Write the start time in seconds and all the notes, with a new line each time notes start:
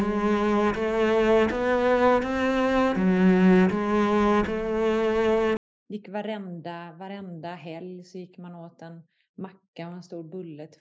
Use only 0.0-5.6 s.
0.00 G#3
0.75 A3
1.50 B3
2.22 C4
2.95 F#3
3.70 G#3
4.46 A3